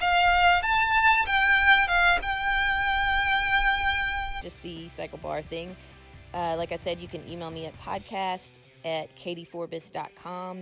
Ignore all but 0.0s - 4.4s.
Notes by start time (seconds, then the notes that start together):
0.00 F5
0.62 A5
1.26 G5
1.87 F5
2.22 G5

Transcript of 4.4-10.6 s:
just the cyclebar thing, uh, like I said, you can email me at podcast at kateeforbis.com.